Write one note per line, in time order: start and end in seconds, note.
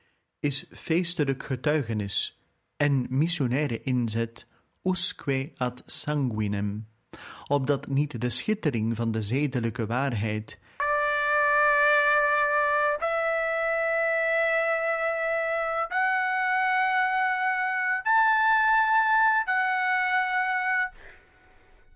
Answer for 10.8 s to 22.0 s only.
10.80 12.97 D5
13.00 15.90 E5
15.90 18.04 F#5
18.04 19.46 A5
19.46 20.91 F#5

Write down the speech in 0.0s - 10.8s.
is feestelijk getuigenis en missionaire inzet usque ad sanguinem, opdat niet de schittering van de zedelijke waarheid